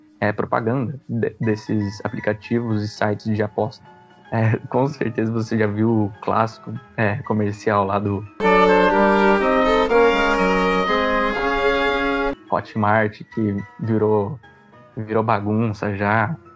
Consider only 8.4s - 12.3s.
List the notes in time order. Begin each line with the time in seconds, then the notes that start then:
8.40 F#3 D4 A4 D5
8.67 C5
8.89 G3 G4 A#4
9.39 C4 D#4 D#5
9.65 A4
9.88 A#3 C#4 A#4 F5
10.12 G#3
10.37 F#3 D#5
10.86 G#3 C4 G#4
11.33 C#3 C#4 F5
11.86 C#4